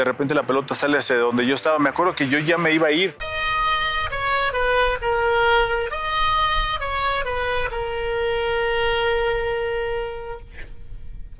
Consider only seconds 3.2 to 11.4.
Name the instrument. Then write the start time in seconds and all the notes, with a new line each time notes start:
oboe
3.20 D#5
4.10 C#5
4.53 B4
5.01 A#4
5.90 D#5
6.79 C#5
7.24 B4
7.71 A#4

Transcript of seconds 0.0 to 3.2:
repente la pelota sale hacia donde yo estaba. Me acuerdo que yo ya me iba a ir.